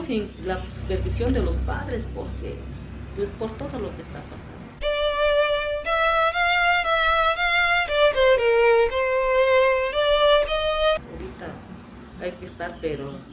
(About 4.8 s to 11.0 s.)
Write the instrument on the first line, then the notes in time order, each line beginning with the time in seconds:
violin
4.81 D5
5.85 E5
6.33 F5
6.84 E5
7.36 F5
7.87 D5
8.14 C5
8.37 A#4
8.90 C5
9.92 D5
10.47 D#5